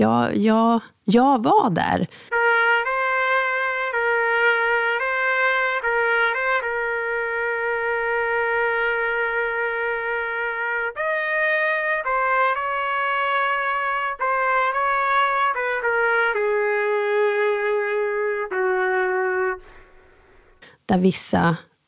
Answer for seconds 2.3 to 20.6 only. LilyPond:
\new Staff \with { instrumentName = "trumpet" } { \time 4/4 \tempo 4 = 111 ais'4 c''2 ais'4~ | ais'4 c''4. ais'4 c''8 | ais'1~ | ais'1 |
dis''2 c''4 cis''4~ | cis''2 c''4 cis''4~ | cis''8 b'8 ais'4 gis'2~ | gis'2 fis'2 | }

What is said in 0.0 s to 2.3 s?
Jag, jag, jag var där,